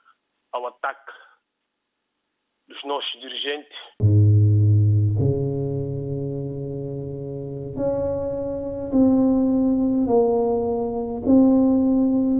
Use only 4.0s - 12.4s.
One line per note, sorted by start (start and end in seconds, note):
4.00 5.15 G#2
5.19 7.76 C#3
7.76 8.91 C#4
8.91 10.07 C4
10.07 11.22 A#3
11.25 12.40 C4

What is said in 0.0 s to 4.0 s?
ao ataque dos nossos dirigentes